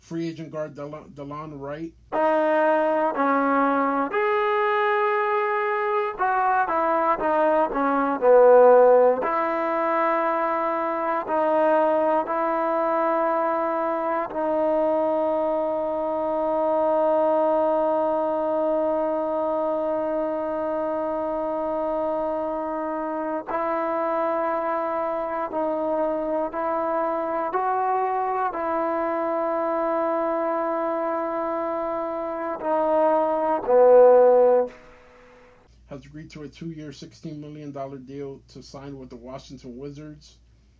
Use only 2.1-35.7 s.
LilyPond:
\new Staff \with { instrumentName = "trombone" } { \time 4/4 \tempo 4 = 59 dis'4 cis'4 gis'2 | fis'8 e'8 dis'8 cis'8 b4 e'4~ | e'4 dis'4 e'2 | dis'1~ |
dis'1~ | dis'4 e'2 dis'4 | e'4 fis'4 e'2~ | e'2 dis'4 b4 | }